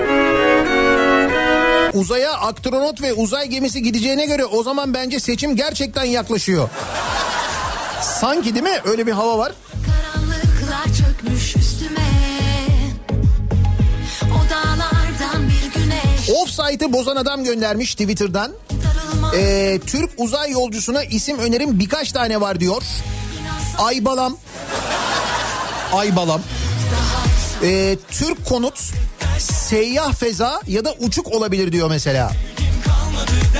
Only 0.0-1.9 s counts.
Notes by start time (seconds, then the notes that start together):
0.00 C#4 E4 G#4
0.07 C#5
0.35 B3 D#4
0.65 A#3 C#4 F#4 F#5
0.96 E5
1.27 B3 D#4 B4 D#5
1.60 E4